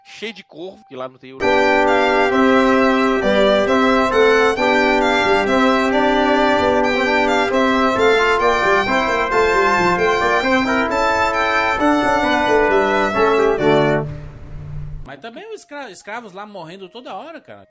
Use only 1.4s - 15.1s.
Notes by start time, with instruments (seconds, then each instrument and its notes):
1.40 tuba B3, trombone D4, trumpet G4, violin G5
1.87 violin F5
2.29 trombone C4, tuba C4, violin E5
3.21 trombone G3, tuba B3, violin D5
3.65 tuba C4, trombone C4, violin E5
4.10 tuba A3, trumpet A4, violin F#5
4.56 tuba B3, trombone D4, trumpet G4, violin G5
5.00 violin F5
5.24 tuba G3
5.46 tuba C4, trombone C4, violin E5
5.91 trombone D4, violin D5
6.59 tuba B3
6.83 violin G5
6.95 trombone C4
7.05 trombone D4
7.27 violin F5
7.49 trombone C4, tuba C4, violin E5
7.94 tuba A3, trumpet A4, violin F5
8.18 trombone F4
8.39 tuba A#3, trumpet D5, violin G5
8.63 tuba G3
8.86 tuba C4, trombone E4, trumpet C5
9.08 tuba A#3
9.30 tuba A3, trombone F4, violin A5
9.53 tuba G3
9.78 tuba F3
9.97 tuba A3, violin G5
10.20 tuba A#3, trumpet D5
10.41 tuba C4, trombone C4, trumpet C5
10.64 trombone E4, trumpet A#4
10.89 tuba C#4, trumpet A4, violin A5
11.33 violin G5
11.78 tuba D4, trombone D4, violin F#5
12.03 tuba C#4
12.22 tuba B3, trumpet B4
12.47 tuba A3
12.68 tuba G3, violin E5
13.12 tuba A3, trombone C#4, trumpet A4
13.38 trumpet G4
13.57 tuba D3, trombone A3, trumpet F#4, violin D5